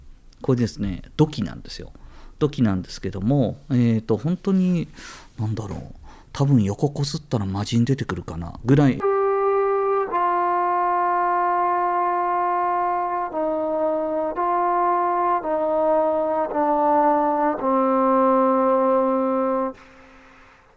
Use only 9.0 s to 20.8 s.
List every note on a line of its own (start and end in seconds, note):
9.00 10.07 G4
10.10 13.31 F4
13.31 14.35 D#4
14.35 15.42 F4
15.42 16.49 D#4
16.50 17.57 D4
17.60 19.74 C4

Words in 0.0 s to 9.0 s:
これですね土器なんですよ。土器なんですけどもえっ、ー、と本当に何だろう多分横こすったら魔人出てくるかなぐらい。